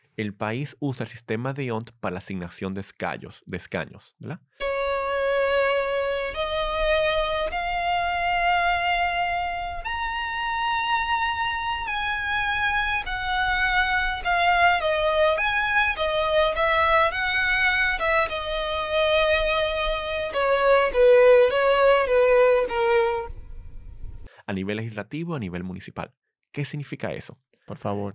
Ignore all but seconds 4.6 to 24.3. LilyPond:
\new Staff \with { instrumentName = "violin" } { \time 4/4 \tempo 4 = 103 cis''2. dis''4~ | dis''4 f''2.~ | f''4 ais''2.~ | ais''8 gis''2 fis''4.~ |
fis''8 f''4 dis''4 gis''4 dis''8~ | dis''8 e''4 fis''4. e''8 dis''8~ | dis''2. cis''4 | b'4 cis''4 b'4 ais'4 | }